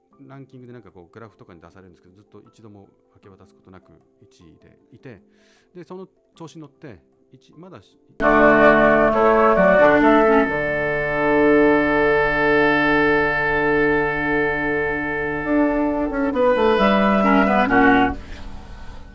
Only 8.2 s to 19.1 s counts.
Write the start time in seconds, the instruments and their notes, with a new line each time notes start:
8.20 bassoon D3, clarinet A3, oboe F#4, flute D5
9.12 bassoon A3, oboe E4, flute C#5
9.55 bassoon F#3, oboe F#4, flute D5
9.78 bassoon D3, clarinet D4
10.00 bassoon A3, oboe A4, flute E5
10.27 clarinet C#4
10.44 bassoon D3, clarinet D4, flute F#5
15.44 bassoon D4
16.10 bassoon C#4
16.32 bassoon B3, oboe B4
16.55 bassoon A3
16.77 bassoon G3, flute E5
17.22 clarinet C#4, oboe A#4
17.45 clarinet B3, oboe B4
17.66 bassoon A#2, clarinet C#4, oboe F#4, flute F#5